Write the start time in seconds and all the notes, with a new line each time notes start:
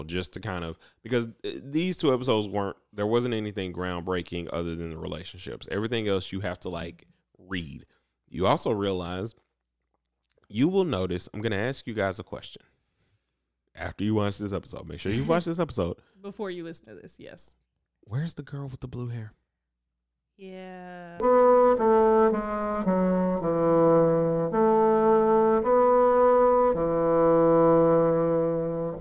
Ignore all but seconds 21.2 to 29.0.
21.20 B3
21.78 A3
22.31 G#3
22.84 F#3
23.40 E3
24.51 A3
25.62 B3
26.74 E3